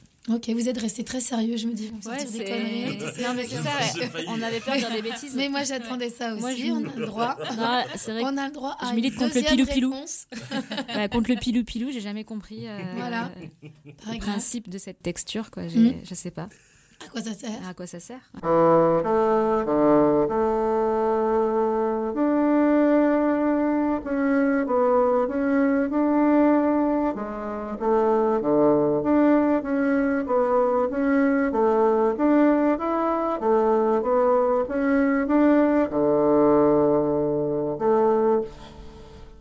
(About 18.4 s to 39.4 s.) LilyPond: \new Staff \with { instrumentName = "bassoon" } { \time 4/4 \tempo 4 = 96 e4 a4 d4 a4~ | a2 d'2~ | d'4 cis'4 b4 cis'4 | d'2 gis4 a4 |
d4 d'4 cis'4 b4 | cis'4 a4 d'4 e'4 | a4 b4 cis'4 d'4 | d2. a4 | }